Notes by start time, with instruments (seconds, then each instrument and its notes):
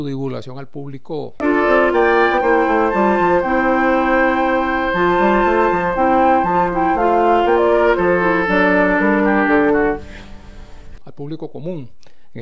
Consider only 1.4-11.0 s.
1.40 bassoon D4, clarinet F4, oboe A4, flute D5
1.67 bassoon C4
1.92 bassoon A#3, oboe D5, flute G5
2.30 bassoon B3
2.40 bassoon A#3, clarinet E4, oboe C5
2.67 bassoon A3
2.89 bassoon G3, clarinet F4, flute A5
3.19 bassoon F3
3.41 bassoon C4, clarinet E4, flute G5
4.93 bassoon F3, clarinet F4, flute A5
5.19 bassoon G3
5.45 bassoon A3
5.71 bassoon F3
5.94 bassoon C4, clarinet E4, flute G5
6.43 bassoon F3, flute A5
6.49 clarinet F4
6.72 clarinet E4, flute G5
6.94 bassoon A3, clarinet F4, flute F5
7.45 bassoon A#3, flute G5
7.56 flute D5
7.71 oboe A#4
7.95 bassoon F3, oboe A4, flute C5
8.19 clarinet E4
8.47 bassoon F#3, clarinet D4, flute D5
8.98 bassoon G3, flute A#4
9.24 oboe G4
9.46 bassoon D3, flute A4
9.72 oboe F#4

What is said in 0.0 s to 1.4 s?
divulgación al público,